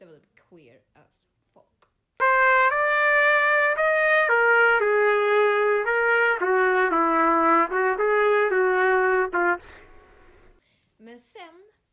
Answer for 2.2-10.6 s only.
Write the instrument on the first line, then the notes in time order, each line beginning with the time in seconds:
trumpet
2.20 C5
2.70 D5
3.76 D#5
4.29 A#4
4.80 G#4
5.85 A#4
6.40 F#4
6.90 E4
7.70 F#4
7.98 G#4
8.50 F#4
9.33 F4